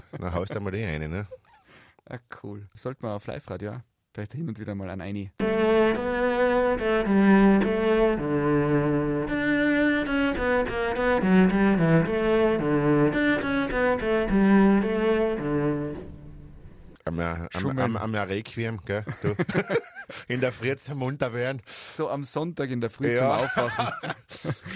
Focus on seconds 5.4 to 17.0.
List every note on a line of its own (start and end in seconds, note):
5.40 5.95 A3
5.95 6.78 B3
6.78 7.05 A3
7.05 7.61 G3
7.63 8.18 A3
8.18 9.28 D3
9.28 10.06 D4
10.06 10.34 C#4
10.37 10.65 B3
10.69 10.96 A#3
10.96 11.22 B3
11.22 11.49 F#3
11.50 11.78 G3
11.78 12.05 E3
12.06 12.59 A3
12.59 13.13 D3
13.13 13.41 D4
13.42 13.69 C#4
13.71 13.99 B3
14.00 14.28 A3
14.30 14.82 G3
14.82 15.37 A3
15.39 15.94 D3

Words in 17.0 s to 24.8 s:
Am, am, am, am, am Requiem, gell? Du. in der Früh zum munter werden. So am Sonntag in der Früh Ja. zum Aufwachen.